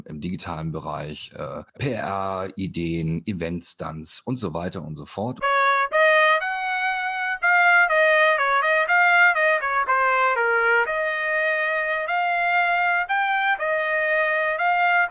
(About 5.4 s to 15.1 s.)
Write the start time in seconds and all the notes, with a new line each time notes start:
5.41 C#5
5.91 D#5
6.40 F#5
7.41 F5
7.88 D#5
8.38 C#5
8.62 D#5
8.87 F5
9.34 D#5
9.61 C#5
9.87 C5
10.36 A#4
10.85 D#5
12.07 F5
13.08 G5
13.58 D#5
14.58 F5